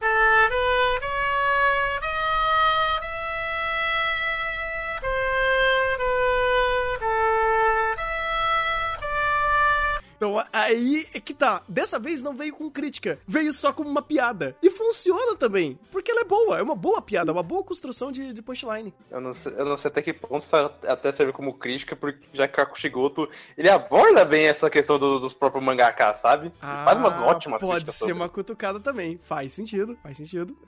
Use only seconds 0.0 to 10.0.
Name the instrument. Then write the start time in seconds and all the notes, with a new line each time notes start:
oboe
0.01 A4
0.50 B4
1.01 C#5
2.01 D#5
3.00 E5
5.02 C5
5.98 B4
7.00 A4
7.96 E5
9.00 D5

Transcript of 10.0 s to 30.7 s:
Então aí é que tá. Dessa vez não veio com crítica, veio só como uma piada. E funciona também, porque ela é boa, é uma boa piada, uma boa construção de, de punchline. Eu não, sei, eu não sei até que ponto até serve como crítica, porque já que Kakushigoto, ele aborda bem essa questão do, dos próprios mangaká, sabe? Ah, faz umas ótimas Pode ser sobre. uma cutucada também, faz sentido, faz sentido.